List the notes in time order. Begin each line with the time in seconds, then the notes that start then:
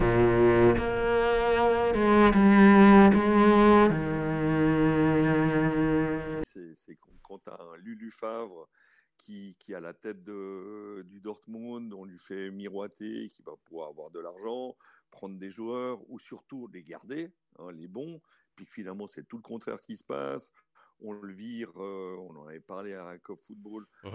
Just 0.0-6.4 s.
0.00 A#2
0.77 A#3
1.94 G#3
2.34 G3
3.13 G#3
3.90 D#3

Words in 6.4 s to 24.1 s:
C'est quand, quand t'as un Lulu Favre qui, qui a la tête de, du Dortmund, on lui fait miroiter qu'il va pouvoir avoir de l'argent, prendre des joueurs ou surtout les garder, hein, les bons. Puis finalement, c'est tout le contraire qui se passe. On le vire, euh, on en avait parlé à Cop Football, Mhm.